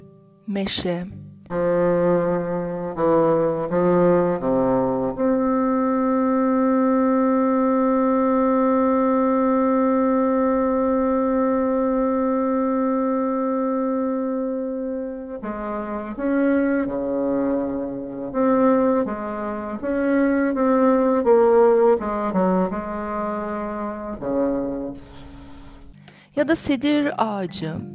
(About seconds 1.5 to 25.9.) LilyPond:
\new Staff \with { instrumentName = "bassoon" } { \time 4/4 \tempo 4 = 82 f2 e4 f4 | c4 c'2.~ | c'1~ | c'1~ |
c'2. gis4 | cis'4 cis2 c'4 | gis4 cis'4 c'4 ais4 | gis8 fis8 gis2 cis4 | }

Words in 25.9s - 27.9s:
ya da sedir ağacı,